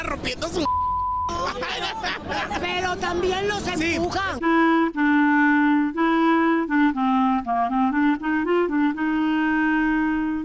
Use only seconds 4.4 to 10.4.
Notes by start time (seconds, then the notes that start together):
4.40 E4
4.94 D4
5.94 E4
6.67 D4
6.93 C4
7.44 A#3
7.69 C4
7.91 D4
8.20 D#4
8.44 F4
8.68 D4
8.94 D#4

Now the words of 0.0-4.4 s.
rompiendo su. pero también los Sí, empujan.